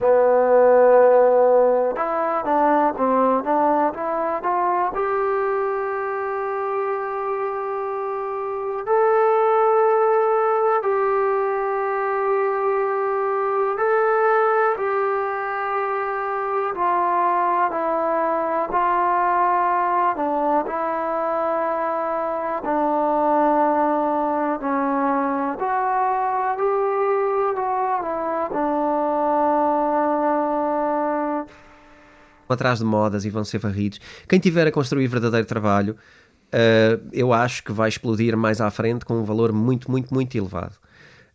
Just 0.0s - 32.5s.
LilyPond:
\new Staff \with { instrumentName = "trombone" } { \time 4/4 \tempo 4 = 61 b2 e'8 d'8 c'8 d'8 | e'8 f'8 g'2.~ | g'4 a'2 g'4~ | g'2 a'4 g'4~ |
g'4 f'4 e'4 f'4~ | f'8 d'8 e'2 d'4~ | d'4 cis'4 fis'4 g'4 | fis'8 e'8 d'2. | }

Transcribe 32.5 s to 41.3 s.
atrás de modas e vão ser varridos. Quem tiver a construir verdadeiro trabalho, uh, eu acho que vai explodir mais à frente com um valor muito, muito, muito elevado.